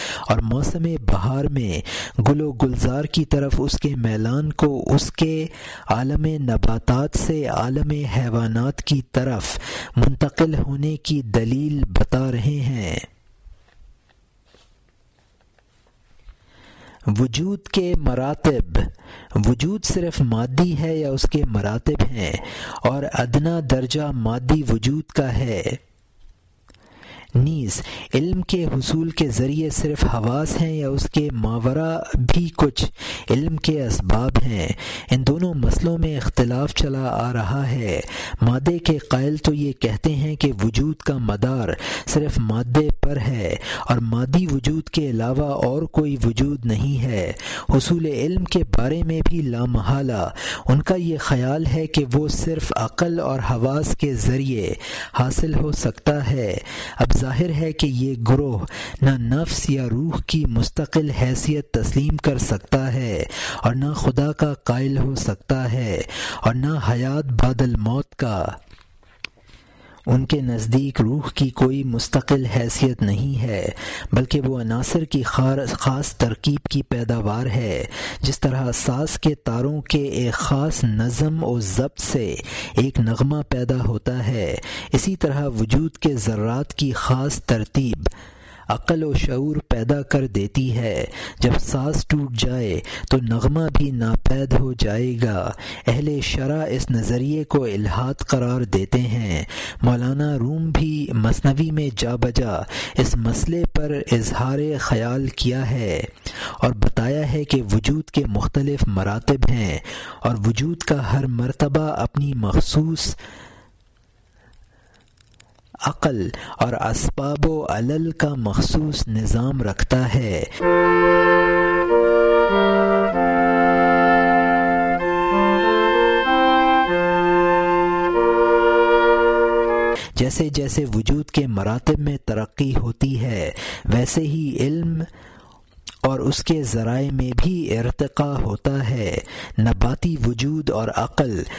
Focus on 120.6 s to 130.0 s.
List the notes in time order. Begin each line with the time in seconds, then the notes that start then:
120.60 F3 F4 A4 C5
121.87 A#3 A#4 D5
122.47 G3 G4 E5
123.10 F3 C4 A4 F5
124.98 F4 C5 A5
125.30 G3
125.61 A3
125.91 A#3
126.22 C4 E4 G5
126.85 F3 F4 A5
128.12 A#3 A#4 D5
129.67 G#4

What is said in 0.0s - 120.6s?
اور موسم بہار میں گل و گلزار کی طرف اس کے میلان کو اس کے عالم نباتات سے عالم حیوانات کی طرف منتقل ہونے کی دلیل بتا رہے ہیں۔ وجود کے مراتب، وجود صرف مادی ہے یا اس کے مراتب ہیں، اور ادنا درجہ مادی وجود کا ہے۔ نیز علم کے حصول کے ذریعے صرف حواس ہیں یا اس کے ماورہ بھی کچھ علم کے اسباب ہیں؟ ان دونوں مسئلوں میں اختلاف چلا آ رہا ہے۔ مادے کے قائل تو یہ کہتے ہیں کہ وجود کا مدار صرف مادے پر ہے اور مادی وجود کے علاوہ اور کوئی وجود نہیں ہے۔ حصول علم کے بارے میں بھی لامحالہ ان کا یہ خیال ہے کہ وہ صرف عقل اور حواس کے ذریعے حاصل ہو سکتا ہے۔ اب ظاہر ہے کہ یہ گروہ نہ نفس یا روح کی مستقل حیثیت تسلیم کر سکتا ہے اور نہ خدا کا قائل ہو سکتا ہے اور نہ حیات بادل موت کا ان کے نزدیک روح کی کوئی مستقل حیثیت نہیں ہے، بلکہ وہ عناصر کی خاص ترکیب کی پیداوار ہے۔ جس طرح ساز کے تاروں کے ایک خاص نظم و ضبط سے ایک نغمہ پیدا ہوتا ہے، اسی طرح وجود کے ذرات کی خاص ترتیب۔ عقل و شعور پیدا کر دیتی ہے۔ جب سانس ٹوٹ جائے تو نغمہ بھی ناپید ہو جائے گا۔ اہل شرح اس نظریے کو الحاد قرار دیتے ہیں۔ مولانا روم بھی مصنوی میں جا بجا اس مسئلے پر اظہار خیال کیا ہے اور بتایا ہے کہ وجود کے مختلف مراتب ہیں اور وجود کا ہر مرتبہ اپنی مخصوص عقل اور اسباب و علل کا مخصوص نظام رکھتا ہے۔